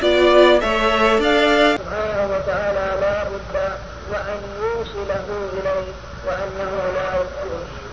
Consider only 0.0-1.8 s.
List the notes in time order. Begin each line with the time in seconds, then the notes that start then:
0.00 B3 F4 D5
0.60 A3 A4 C#5 E5
1.18 D4 D5 F5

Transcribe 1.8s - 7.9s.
سبحانه وتعالى لا بد وأن يوصله إليه وأنه لا يخطئه